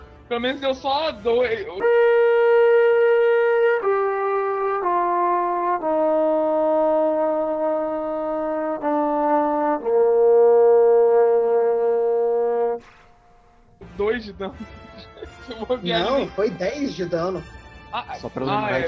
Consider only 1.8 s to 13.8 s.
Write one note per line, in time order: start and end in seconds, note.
1.80 3.80 A#4
3.82 4.82 G4
4.82 5.80 F4
5.80 8.80 D#4
8.80 9.80 D4
9.80 12.80 A#3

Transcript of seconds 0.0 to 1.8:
Pelo menos deu só dois,